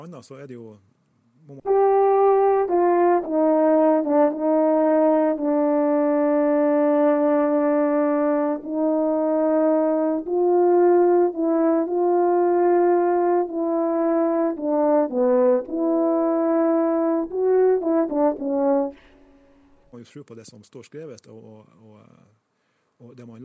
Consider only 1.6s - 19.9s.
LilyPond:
\new Staff \with { instrumentName = "horn" } { \time 4/4 \tempo 4 = 111 g'2 f'4 dis'4~ | dis'8 d'8 dis'2 d'4~ | d'1~ | d'4 dis'2. |
f'2 e'4 f'4~ | f'2 e'2 | d'4 b4 e'2~ | e'4 fis'4 e'8 d'8 cis'4 | }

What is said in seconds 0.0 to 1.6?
annet, så er det jo, må